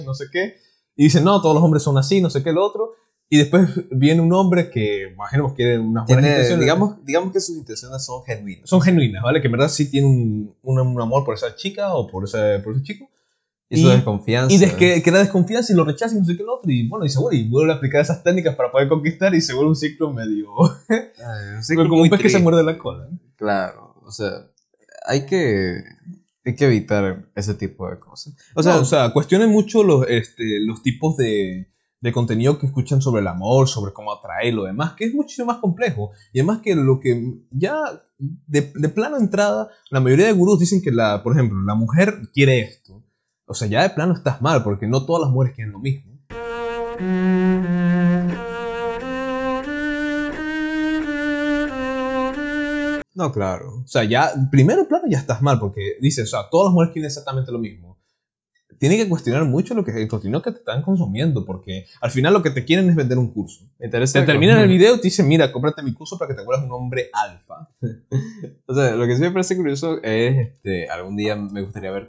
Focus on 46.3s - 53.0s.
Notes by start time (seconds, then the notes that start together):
46.31 A#3
46.98 F#3
47.62 F3
48.35 A#3
49.00 C4
49.64 D4
50.35 D#4
51.03 D4
51.68 C4
52.34 D4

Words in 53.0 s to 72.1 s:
no, claro. O sea, ya, primero plano ya estás mal, porque dices, o sea, todas las mujeres quieren exactamente lo mismo. Tiene que cuestionar mucho lo que, el contenido que te están consumiendo, porque al final lo que te quieren es vender un curso. Te terminan el video y te dicen, mira, cómprate mi curso para que te vuelvas un hombre alfa. O sea, lo que sí me parece curioso es, este, algún día me gustaría ver